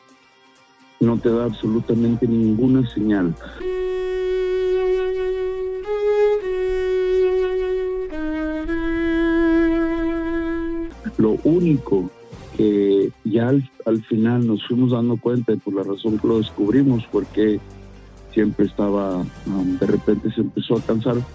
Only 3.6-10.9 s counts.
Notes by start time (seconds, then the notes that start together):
3.60 F#4
5.84 G#4
6.41 F#4
8.10 D#4
8.66 E4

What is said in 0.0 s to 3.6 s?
no te da absolutamente ninguna señal.